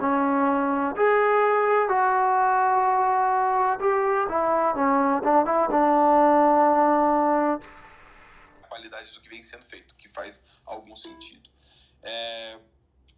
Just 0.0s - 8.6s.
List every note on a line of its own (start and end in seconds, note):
0.00 0.95 C#4
0.95 1.88 G#4
1.88 3.79 F#4
3.80 4.27 G4
4.28 4.75 E4
4.75 5.23 C#4
5.23 5.45 D4
5.45 5.69 E4
5.70 7.61 D4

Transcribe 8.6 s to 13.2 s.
qualidade do que vem sendo feito, que faz algum sentido. É,